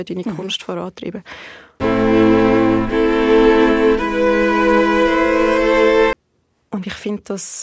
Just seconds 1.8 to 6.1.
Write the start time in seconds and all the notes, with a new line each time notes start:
1.80 A2 A3 C4 E4
2.89 A3 C4 E4 A4
3.97 G#3 E4 B4
5.06 A3 C5
5.59 A4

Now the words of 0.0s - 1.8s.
deine mhm. Kunst voranzutreiben.